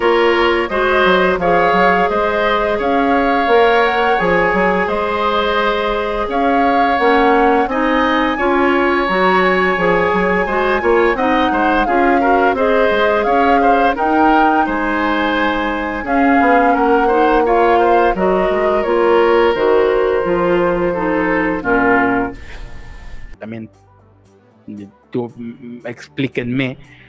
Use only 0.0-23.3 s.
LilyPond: <<
  \new Staff \with { instrumentName = "flute" } { \time 4/4 \tempo 4 = 86 cis''4 dis''4 f''4 dis''4 | f''4. fis''8 gis''4 dis''4~ | dis''4 f''4 fis''4 gis''4~ | gis''4 ais''8 gis''2~ gis''8 |
fis''4 f''4 dis''4 f''4 | g''4 gis''2 f''4 | fis''4 f''4 dis''4 cis''4 | c''2. ais'4 | }
  \new Staff \with { instrumentName = "oboe" } { \time 4/4 ais'4 c''4 cis''4 c''4 | cis''2. c''4~ | c''4 cis''2 dis''4 | cis''2. c''8 cis''8 |
dis''8 c''8 gis'8 ais'8 c''4 cis''8 c''8 | ais'4 c''2 gis'4 | ais'8 c''8 cis''8 c''8 ais'2~ | ais'2 a'4 f'4 | }
  \new Staff \with { instrumentName = "clarinet" } { \time 4/4 f'4 fis'4 gis'2~ | gis'4 ais'4 gis'2~ | gis'2 cis'4 dis'4 | f'4 fis'4 gis'4 fis'8 f'8 |
dis'4 f'8 fis'8 gis'2 | dis'2. cis'4~ | cis'8 dis'8 f'4 fis'4 f'4 | fis'4 f'4 dis'4 cis'4 | }
  \new Staff \with { instrumentName = "bassoon" } { \time 4/4 ais4 gis8 fis8 f8 fis8 gis4 | cis'4 ais4 f8 fis8 gis4~ | gis4 cis'4 ais4 c'4 | cis'4 fis4 f8 fis8 gis8 ais8 |
c'8 gis8 cis'4 c'8 gis8 cis'4 | dis'4 gis2 cis'8 b8 | ais2 fis8 gis8 ais4 | dis4 f2 ais,4 | }
>>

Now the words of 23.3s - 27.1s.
También, tú, mm, explíquenme